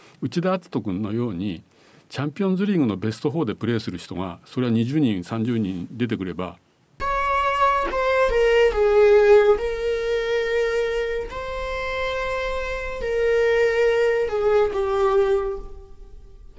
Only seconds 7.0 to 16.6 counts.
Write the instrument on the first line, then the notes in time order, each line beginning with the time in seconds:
viola
7.00 C#5
7.91 C5
8.29 A#4
8.71 G#4
9.58 A#4
11.30 C5
13.01 A#4
14.28 G#4
14.72 G4